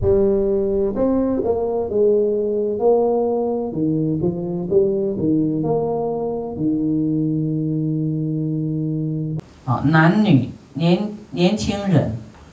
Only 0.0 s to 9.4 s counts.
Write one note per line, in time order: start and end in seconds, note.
0.01 0.95 G3
0.95 1.42 C4
1.44 1.89 A#3
1.89 2.79 G#3
2.79 3.72 A#3
3.72 4.19 D#3
4.21 4.68 F3
4.70 5.16 G3
5.18 5.63 D#3
5.63 6.56 A#3
6.56 9.37 D#3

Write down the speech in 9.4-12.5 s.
啊，男女年年轻人、